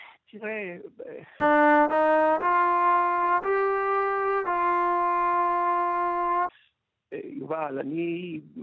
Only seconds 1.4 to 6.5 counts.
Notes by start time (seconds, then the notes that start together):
1.40 D4
1.89 D#4
2.40 F4
3.43 G4
4.45 F4